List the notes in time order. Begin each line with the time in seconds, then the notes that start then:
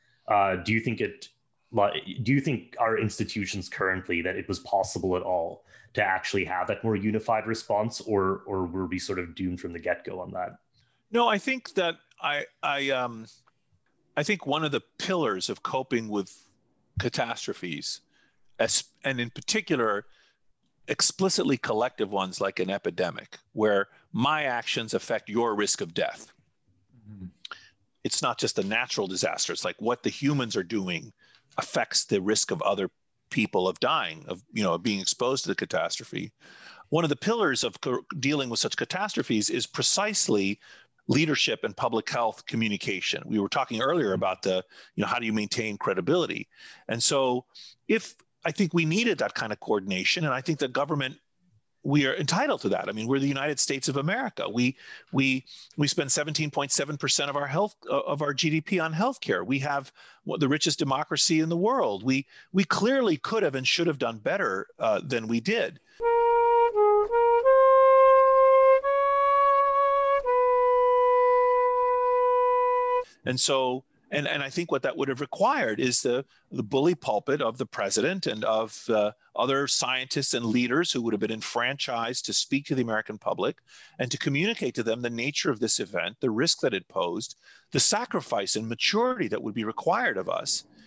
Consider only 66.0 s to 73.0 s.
66.00 A#4
66.71 G#4
67.08 A#4
67.42 C5
68.80 C#5
70.23 B4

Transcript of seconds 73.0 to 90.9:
And so and, and I think what that would have required is the, the bully pulpit of the president and of uh, other scientists and leaders who would have been enfranchised to speak to the American public and to communicate to them the nature of this event, the risk that it posed, the sacrifice and maturity that would be required of us.